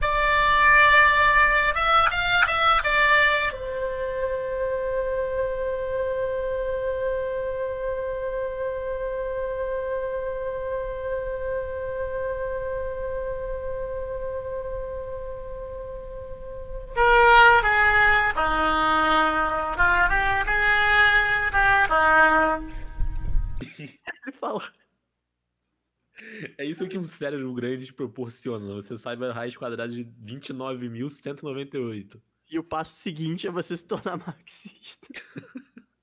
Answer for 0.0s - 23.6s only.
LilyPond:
\new Staff \with { instrumentName = "oboe" } { \time 4/4 \tempo 4 = 85 d''2~ d''8 e''8 f''8 e''8 | d''4 c''2.~ | c''1~ | c''1~ |
c''1~ | c''1 | ais'4 gis'4 dis'2 | f'8 g'8 gis'4. g'8 dis'4 | }